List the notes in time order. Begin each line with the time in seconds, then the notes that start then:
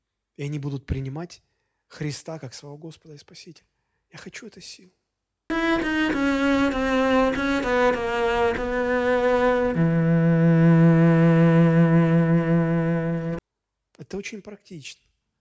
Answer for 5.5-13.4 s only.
5.50 E4
5.82 D#4
6.13 C#4
6.72 C4
7.35 C#4
7.63 B3
7.94 A#3
8.56 B3
9.75 E3